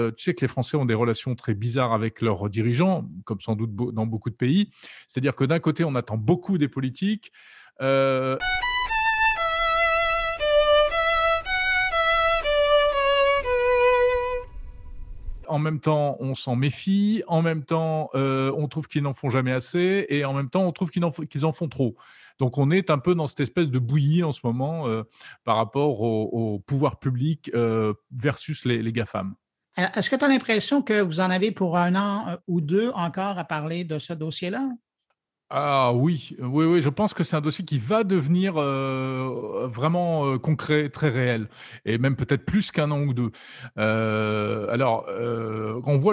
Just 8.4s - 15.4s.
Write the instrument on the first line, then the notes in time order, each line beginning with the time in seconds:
violin
8.40 F#5
8.61 B5
8.89 A5
9.36 E5
10.39 D5
10.90 E5
11.45 F#5
11.91 E5
12.43 D5
12.92 C#5
13.43 B4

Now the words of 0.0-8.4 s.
tu sais que les Français ont des relations très bizarres avec leurs dirigeants, comme sans doute dans beaucoup de pays. C'est-à-dire que d'un côté, on attend beaucoup des politiques. Euh,